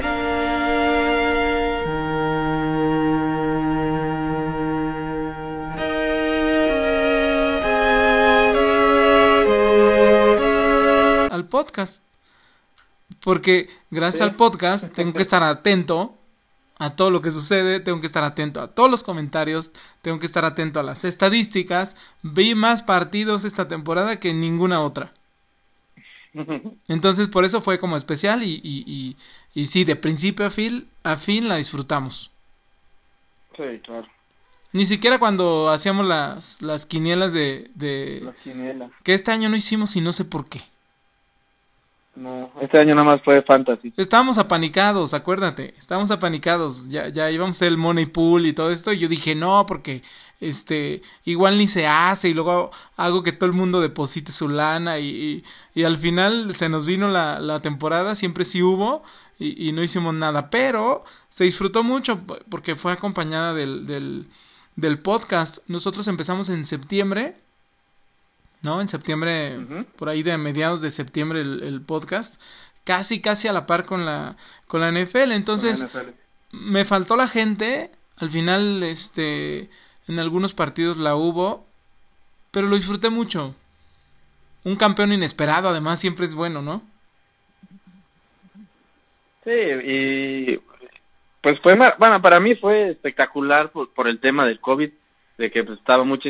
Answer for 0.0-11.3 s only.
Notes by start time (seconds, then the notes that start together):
0.00 A#3 D4 A#4 F5
1.85 D#3 D#4 G5
5.77 D#4 A#4 D#5
6.68 C#4
7.61 C4 G#4 G#5
8.53 C#4 C#5 E5
9.44 G#3 C5 D#5
10.37 C#4 C#5 E5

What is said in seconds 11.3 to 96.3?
al podcast. Porque gracias al podcast tengo que estar atento a todo lo que sucede, tengo que estar atento a todos los comentarios, tengo que estar atento a las estadísticas. Vi más partidos esta temporada que ninguna otra. Entonces por eso fue como especial y, y, y, y sí, de principio a fin, a fin la disfrutamos. Sí, claro. Ni siquiera cuando hacíamos las, las quinielas de, de... Las quinielas. Que este año no hicimos y no sé por qué. No, este año nada más fue fantasy. Estábamos apanicados, acuérdate. Estábamos apanicados. Ya, ya íbamos a el money pool y todo esto. Y yo dije, no, porque este igual ni se hace. Y luego hago que todo el mundo deposite su lana. Y, y, al final se nos vino la, la temporada. Siempre sí hubo. Y, y, no hicimos nada. Pero se disfrutó mucho porque fue acompañada del, del del podcast. Nosotros empezamos en septiembre, ¿no? En septiembre, por ahí de mediados de septiembre el, podcast, casi, casi a la par con la, con la NFL. Entonces, me faltó la gente. Al final, este, en algunos partidos la hubo, pero lo disfruté mucho. Un campeón inesperado, además, siempre es bueno, ¿no? Sí, y pues fue, bueno, para mí fue espectacular por, por el tema del COVID, de que pues, estaba mucha